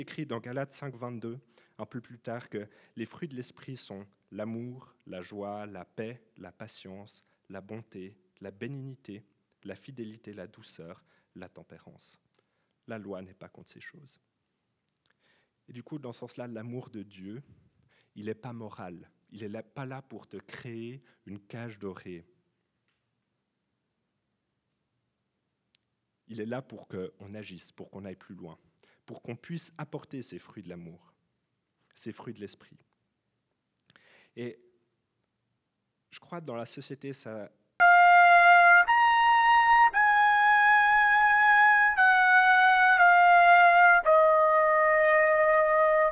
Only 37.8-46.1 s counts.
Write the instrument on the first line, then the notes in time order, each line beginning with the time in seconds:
trumpet
37.80 F5
38.86 A#5
39.93 G#5
41.97 F#5
42.98 F5
44.04 D#5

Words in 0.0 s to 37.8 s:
écrit dans Galates 5, 22, un peu plus tard, que les fruits de l'esprit sont l'amour, la joie, la paix, la patience, la bonté, la bénignité, la fidélité, la douceur, la tempérance. La loi n'est pas contre ces choses. Et du coup, dans ce sens-là, l'amour de Dieu, il n'est pas moral. Il n'est pas là pour te créer une cage dorée. Il est là pour qu'on agisse, pour qu'on aille plus loin, pour qu'on puisse apporter ces fruits de l'amour, ces fruits de l'esprit. Et je crois que dans la société, ça,